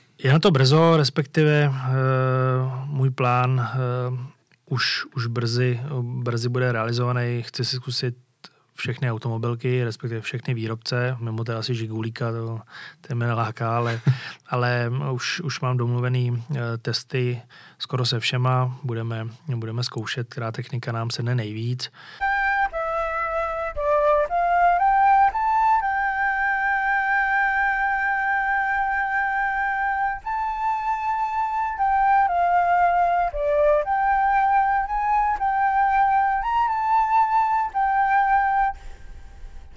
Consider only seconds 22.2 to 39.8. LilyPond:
\new Staff \with { instrumentName = "flute" } { \time 4/4 \tempo 4 = 116 g''4 e''2 d''4 | f''4 g''4 a''4 g''4~ | g''1~ | g''2.~ g''8 a''8~ |
a''2~ a''8 g''4 f''8~ | f''4. d''4 g''4.~ | g''8 gis''4 g''2 ais''8 | a''2 g''2 | }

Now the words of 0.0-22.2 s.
Je na to brzo, respektive uh, můj plán uh, už, už brzy, brzy bude realizovaný. Chci si zkusit všechny automobilky, respektive všechny výrobce, mimo teda asi Žigulíka, to, to mě neláká, ale, ale už, už mám domluvený uh, testy skoro se všema, budeme, budeme zkoušet, která technika nám se nejvíc.